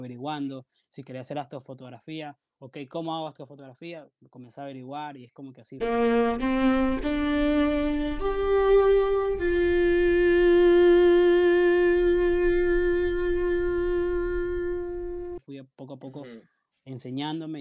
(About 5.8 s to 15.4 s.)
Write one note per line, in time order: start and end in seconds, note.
5.80 6.39 A#3
6.39 6.99 C4
7.03 8.20 D4
8.20 9.38 G4
9.38 15.38 F4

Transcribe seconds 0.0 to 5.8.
averiguando. Si quería hacer astrofotografía, ok, ¿cómo hago astrofotografía? Comencé a averiguar y es como que así